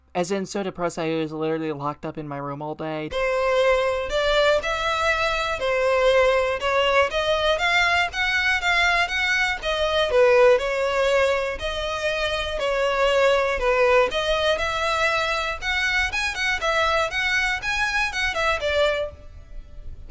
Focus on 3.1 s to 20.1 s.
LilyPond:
\new Staff \with { instrumentName = "violin" } { \time 4/4 \tempo 4 = 120 c''2 d''4 e''4~ | e''4 c''2 cis''4 | dis''4 f''4 fis''4 f''4 | fis''4 dis''4 b'4 cis''4~ |
cis''4 dis''2 cis''4~ | cis''4 b'4 dis''4 e''4~ | e''4 fis''4 gis''8 fis''8 e''4 | fis''4 gis''4 fis''8 e''8 d''4 | }